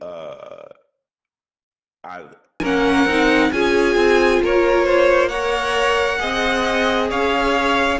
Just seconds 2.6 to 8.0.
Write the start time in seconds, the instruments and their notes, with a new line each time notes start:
2.60 cello A#3, viola C#4, violin A#4 F#5
3.05 cello C4, viola D#4
3.52 cello C#4, viola F4, violin G#4 G#5
3.95 cello C4
4.43 cello A#3, violin A#4 C#5
4.85 violin C5
5.28 viola A#4, violin C#5 F#5
6.19 cello C4, viola G#4, violin D#5
7.10 cello C#4, violin C#5 F5